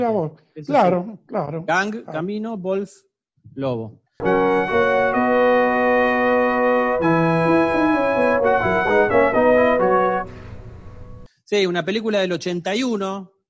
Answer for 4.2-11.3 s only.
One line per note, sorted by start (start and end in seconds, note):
4.20 4.70 F#3
4.20 4.67 C#4
4.20 4.67 A#4
4.20 5.13 F#5
4.67 5.14 A#3
4.67 7.00 F#4
4.67 5.13 C#5
5.13 7.00 B3
5.13 7.92 B4
5.13 6.99 D#5
7.00 7.45 E3
7.00 8.42 E4
7.00 8.40 G#5
7.45 7.68 E4
7.73 7.93 D#4
7.93 8.15 C#4
7.93 8.62 C#5
8.15 8.39 B3
8.39 8.62 A#3
8.39 8.61 F#4
8.39 9.10 F#5
8.61 8.85 F#3
8.61 8.84 E4
8.61 8.84 A#4
8.84 9.08 G#3
8.84 9.09 D#4
8.84 9.07 B4
9.09 9.34 A#3
9.09 9.32 C#4
9.09 9.33 C#5
9.09 9.33 E5
9.33 9.79 B3
9.33 9.55 D#4
9.33 10.26 B4
9.33 9.79 D#5
9.55 9.79 E4
9.79 10.25 F#3
9.79 10.26 F#4
9.79 10.27 C#5